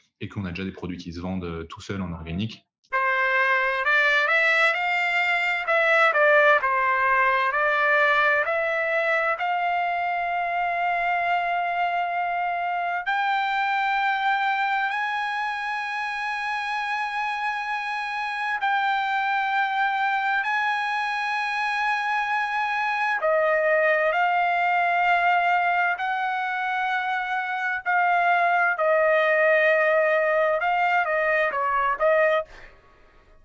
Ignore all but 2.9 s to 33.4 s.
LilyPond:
\new Staff \with { instrumentName = "trumpet" } { \time 4/4 \tempo 4 = 65 c''4 d''8 e''8 f''4 e''8 d''8 | c''4 d''4 e''4 f''4~ | f''2. g''4~ | g''4 gis''2.~ |
gis''4 g''2 gis''4~ | gis''2 dis''4 f''4~ | f''4 fis''2 f''4 | dis''2 f''8 dis''8 cis''8 dis''8 | }